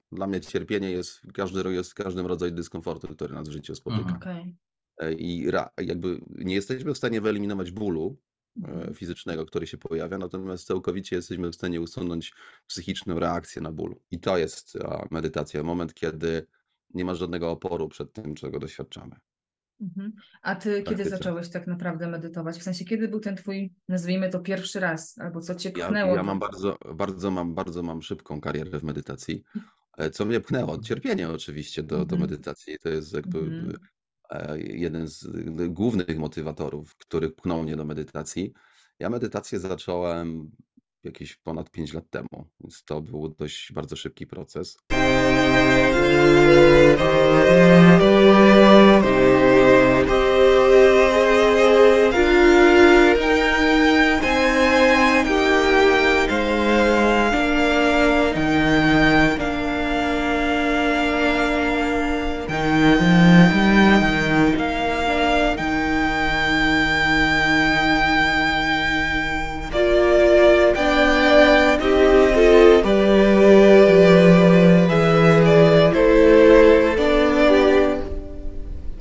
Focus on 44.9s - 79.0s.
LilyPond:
<<
  \new Staff \with { instrumentName = "violin" } { \time 4/4 \tempo 4 = 58 g''4 f''4 dis''4 d''4 | c''4 dis''2 f''4 | g''4 gis''4 g''4 f''4~ | f''4 g''4 f''2~ |
f''4 g''2 f''4 | g''1 | d''4 g''4 dis''4 d''4~ | d''4 e''8 d''8 c''4 d''4 | }
  \new Staff \with { instrumentName = "violin" } { \time 4/4 c''4. b'8 c''4 b'4 | g'4 c''2 ais'4~ | ais'4 c''4 g'4 c''4 | ais'1~ |
ais'1~ | ais'1~ | ais'4 d''4 g'8 a'8 b'4~ | b'2 a'4. g'8 | }
  \new Staff \with { instrumentName = "viola" } { \time 4/4 dis'4 f'4 g'2 | dis'4 g'4 gis'4 f'4 | dis'1 | d'4 dis'4 d'2~ |
d'4 dis'2~ dis'8 d'8 | dis'1 | f'4 d'4 dis'8 f'8 g'4~ | g'4 gis'4 e'4 d'4 | }
  \new Staff \with { instrumentName = "cello" } { \time 4/4 c4 d4 dis8 f8 g4 | c4 c'2 d'4 | dis'4 c'4 ais4 gis4 | ais4 dis4 ais2~ |
ais4 dis8 f8 g8 dis8 ais4 | dis1 | ais4 b4 c'4 g4 | f4 e4 a4 b4 | }
>>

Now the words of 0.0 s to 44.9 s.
Dla mnie cierpienie jest, każdy, jest każdym rodzajem dyskomfortu, który nas w życiu spotyka. Mhm. E, I jakby nie jesteśmy w stanie wyeliminować bólu e, Mhm. fizycznego, który się pojawia, natomiast całkowicie jesteśmy w stanie usunąć psychiczną reakcję na ból. I to jest a, medytacja, moment, kiedy nie masz żadnego oporu przed tym, czego doświadczamy. Mhm. A ty kiedy zacząłeś tak naprawdę medytować? W sensie, kiedy był ten twój, nazwijmy to pierwszy raz, albo co cię Ja, pchnęło? ja mam bardzo, bardzo mam, bardzo mam szybką karierę w medytacji. E, Co mnie pchnęło? Cierpienie oczywiście do, do Mhm. medytacji. To jest jakby Mhm. E, jeden z e, głównych motywatorów, który pchnął mnie do medytacji. Ja medytację zacząłem jakieś ponad 5 lat temu, więc to był dość bardzo szybki proces.